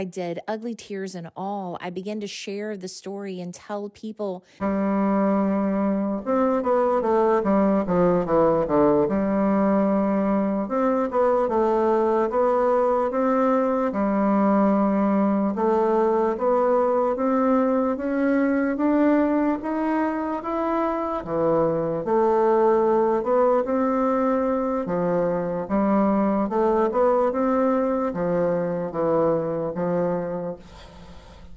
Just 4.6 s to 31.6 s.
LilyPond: \new Staff \with { instrumentName = "bassoon" } { \time 4/4 \tempo 4 = 74 g2 c'8 b8 a8 g8 | f8 e8 d8 g2 c'8 | b8 a4 b4 c'4 g8~ | g4. a4 b4 c'8~ |
c'8 cis'4 d'4 dis'4 e'8~ | e'8 e4 a4. b8 c'8~ | c'4 f4 g4 a8 b8 | c'4 f4 e4 f4 | }